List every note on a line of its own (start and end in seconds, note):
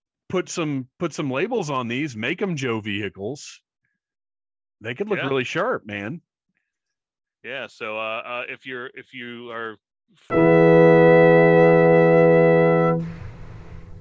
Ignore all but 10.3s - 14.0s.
10.30 13.01 E3
10.30 12.99 B3
10.30 12.99 G#4
10.30 12.98 E5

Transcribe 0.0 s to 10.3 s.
Put some put some labels on these, make them Joe vehicles. They could look Yeah. really sharp, man. Yeah. So uh, uh, if you're if you are